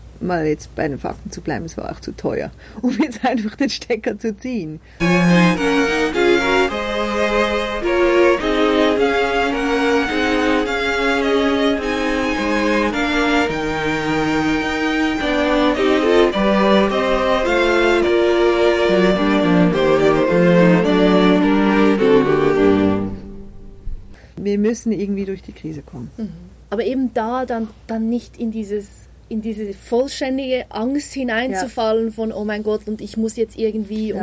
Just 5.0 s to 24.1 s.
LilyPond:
<<
  \new Staff \with { instrumentName = "violin" } { \time 4/4 \tempo 4 = 106 gis''4 fis''4 f''4 dis''4~ | dis''4 cis''4 dis''4 f''4 | fis''2 f''4 dis''4 | gis''2 f''4 g''4~ |
g''2. dis''4 | d''4 dis''4 f''4 d''4~ | d''2 c''8 d''16 c''4~ c''16 | d''4 ais'4 a'8 g'4. | }
  \new Staff \with { instrumentName = "violin" } { \time 4/4 cis''8 c''8 ais'4 gis'8 ais'8 c''4~ | c''4 ais'4 gis'2 | ais'4 gis'2.~ | gis'4 c''4 ais'2~ |
ais'2 d''4 g'8 a'8 | b'4 c''2 ais'4~ | ais'4 d'4 g'4 f'8 dis'8 | d'4. g'8 fis'4 d'4 | }
  \new Staff \with { instrumentName = "viola" } { \time 4/4 f'8 dis'8 cis'8 dis'8 f'8 fis'8 gis'4~ | gis'4 f'4 dis'4 cis'4~ | cis'4 dis'4 cis'2 | dis'2 d'4 dis'4~ |
dis'2 d'4 dis'8 f'8 | g'2 f'2~ | f'4 ais2 a4~ | a4 d'4 c'8 ais4. | }
  \new Staff \with { instrumentName = "cello" } { \time 4/4 f4 ais4 cis'4 gis4~ | gis4 ais4 c'4 cis'4 | ais4 c'4 cis'2 | c'4 gis4 ais4 dis4~ |
dis4 dis'4 b4 c'4 | g4 c'4 a4 ais4~ | ais8 fis8 g8 f8 dis4 f4 | fis4 g4 d4 g,4 | }
>>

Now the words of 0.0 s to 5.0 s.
mal jetzt bei den Fakten zu bleiben, es war auch zu teuer, um jetzt einfach den Stecker zu ziehen.